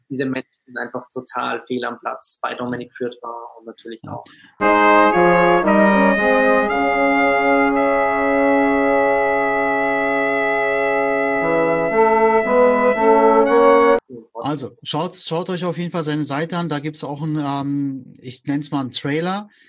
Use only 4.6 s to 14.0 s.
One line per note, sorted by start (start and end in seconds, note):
4.60 5.11 G#3
4.60 5.12 D#4
4.60 5.62 G#4
4.60 5.11 C5
5.11 5.63 F3
5.11 5.62 F4
5.11 5.64 C#5
5.62 6.15 G3
5.62 5.88 D#4
5.62 6.14 A#4
5.62 6.68 D#5
5.92 6.18 C#4
6.16 6.69 G#3
6.16 6.68 C4
6.16 11.90 G#4
6.68 11.40 C#3
6.68 12.42 C#4
6.68 7.73 F5
7.75 13.45 E5
11.40 11.90 E3
11.90 12.42 A3
11.90 12.43 A4
12.43 12.94 G#3
12.43 12.94 B3
12.43 12.95 B4
12.94 13.46 A3
12.94 13.99 C#4
12.94 13.45 A4
13.45 13.99 A#3
13.45 13.98 C#5
13.45 13.97 F#5